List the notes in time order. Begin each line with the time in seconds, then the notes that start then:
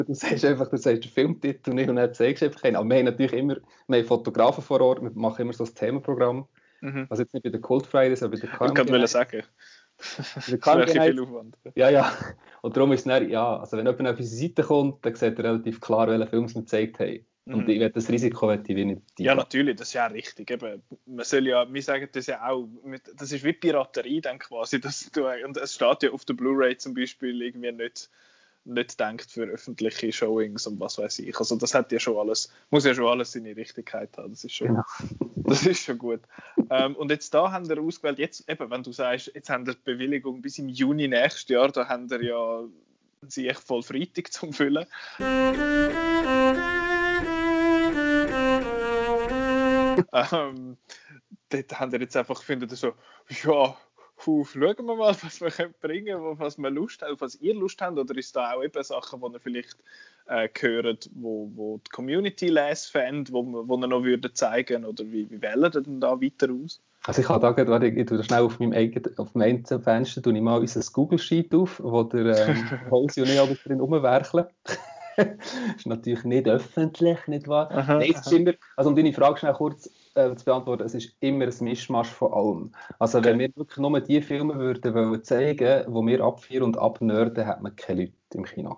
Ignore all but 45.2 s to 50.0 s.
45.20 C4
45.56 D4
45.93 E4
46.24 C4
46.55 F4
47.24 E4
47.93 D4
48.30 C4
48.62 A#3
49.29 C4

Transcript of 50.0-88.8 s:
ähm, dort haben wir jetzt einfach gefunden, so, ja, Huf, schauen wir mal, was wir können bringen können, was wir Lust haben, was ihr Lust habt, oder ist da auch eben Sachen, die ihr vielleicht äh, gehört, wo, wo die Community lesen fände, wo, wo ihr noch würde zeigen oder wie, wie wählen ihr denn da weiter aus? Also ich habe da gerade, ich tue schnell auf meinem eigenen, auf meinem Fenster tue ich mal unser Google Sheet auf, wo der ähm, Holzi und ich drin rumwerkeln. ist natürlich nicht öffentlich, nicht wahr? Aha, Nein, es ist immer, also um deine Frage schnell kurz äh, zu beantworten, es ist immer ein Mischmasch von allem. Also okay. wenn wir wirklich nur die Filme würden wollen zeigen, wo wir abfeiern und abnörden, hat man keine Leute im Kino.